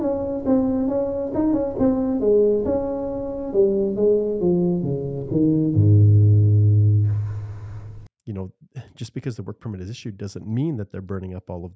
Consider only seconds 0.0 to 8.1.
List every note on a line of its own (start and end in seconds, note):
0.00 0.44 C#4
0.46 0.88 C4
0.88 1.32 C#4
1.34 1.53 D#4
1.53 1.75 C#4
1.78 2.20 C4
2.20 2.64 G#3
2.65 3.53 C#4
3.53 3.96 G3
3.96 4.40 G#3
4.40 4.82 F3
4.82 5.26 C#3
5.31 5.74 D#3
5.74 7.07 G#2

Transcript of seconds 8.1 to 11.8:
you know, just because the work permit is issued doesn't mean that they're burning up all of